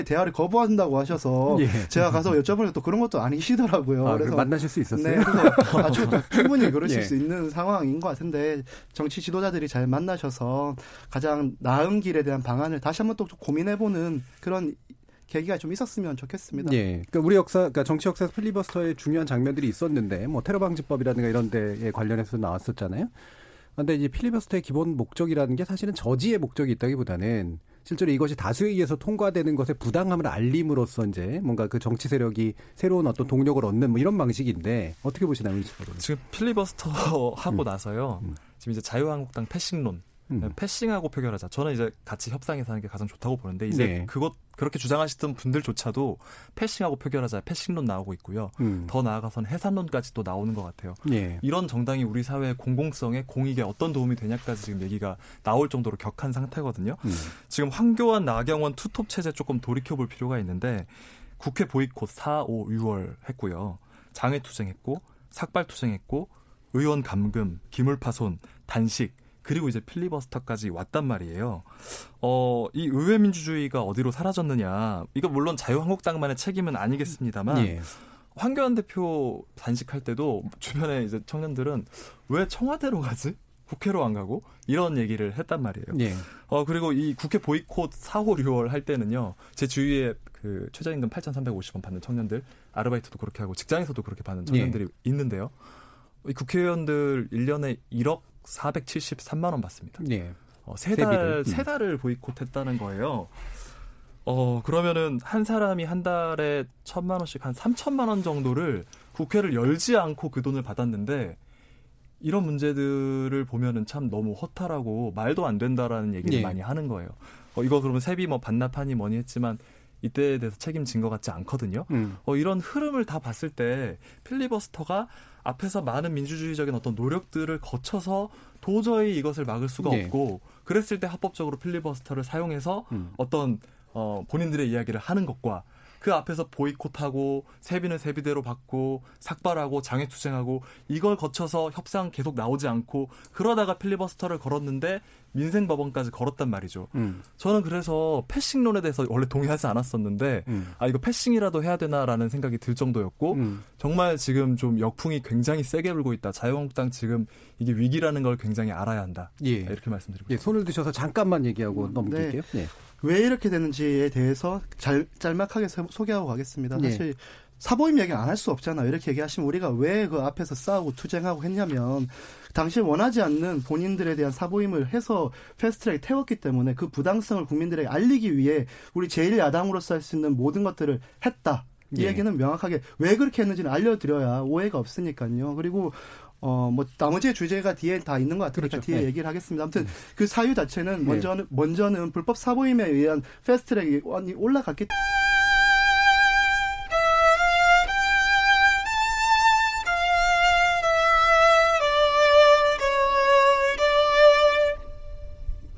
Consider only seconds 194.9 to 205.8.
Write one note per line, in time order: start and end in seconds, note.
194.90 196.87 G5
196.91 197.37 E5
197.37 197.86 F5
197.87 198.85 G5
198.85 199.83 A5
199.86 200.82 F5
200.82 201.80 E5
201.80 202.78 D5
202.79 203.77 C#5
203.77 204.76 D5